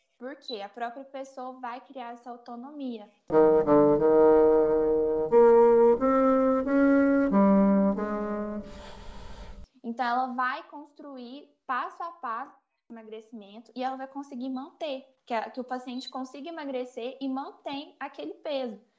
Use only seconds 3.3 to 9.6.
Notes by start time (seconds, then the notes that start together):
3.30 D#3
3.65 D3
3.98 D#3
5.30 A#3
5.99 C4
6.64 C#4
7.30 G3
7.95 G#3